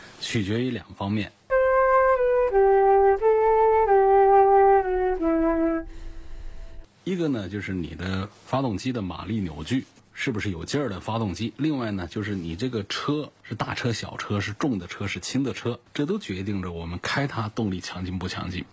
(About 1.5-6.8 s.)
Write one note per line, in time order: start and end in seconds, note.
1.50 2.16 C5
2.16 2.49 B4
2.50 3.17 G4
3.21 3.86 A4
3.86 4.82 G4
4.82 5.15 F#4
5.18 5.85 E4